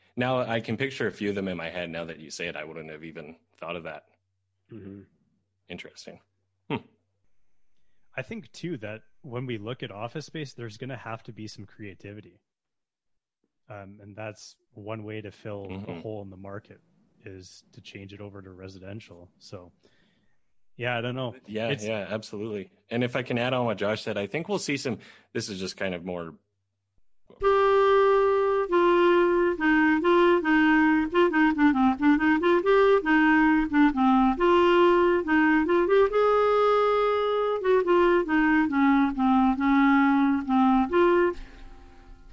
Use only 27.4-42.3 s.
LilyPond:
\new Staff \with { instrumentName = "clarinet" } { \time 4/4 \tempo 4 = 138 g'2. f'4~ | f'4 dis'4 f'4 dis'4~ | dis'8 f'8 dis'8 d'8 c'8 d'8 dis'8 f'8 | g'4 dis'4. d'8 c'4 |
f'2 dis'4 f'8 g'8 | gis'2.~ gis'8 fis'8 | f'4 dis'4 cis'4 c'4 | cis'2 c'4 f'4 | }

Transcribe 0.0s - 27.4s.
Now I can picture a few of them in my head. Now that you say it, I wouldn't have even thought of that. Mm-hmm. Interesting. Hmm. I think too that when we look at office space, there's going to have to be some creativity. Um, and that's one way to fill mm-hmm. a hole in the market is to change it over to residential. So, yeah, I don't know. Yeah, it's, yeah, absolutely. And if I can add on what Josh said, I think we'll see some. This is just kind of more